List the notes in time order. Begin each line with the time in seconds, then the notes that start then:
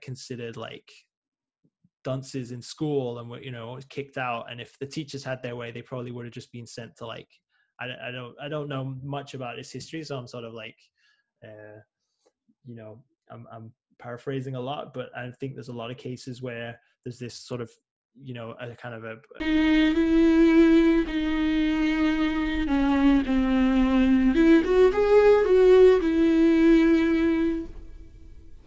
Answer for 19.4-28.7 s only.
19.40 D#4
19.94 E4
21.06 D#4
22.67 C#4
23.25 C4
24.34 E4
24.64 F#4
24.92 G#4
25.45 F#4
26.00 E4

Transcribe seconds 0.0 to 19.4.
considered like dunces in school and were you know kicked out. And if the teachers had their way they probably would have just been sent to like i, I don't i don't know much about his history so i'm sort of like uh you know i'm i'm paraphrasing a lot but i think there's a lot of cases where there's this sort of you know a kind of a,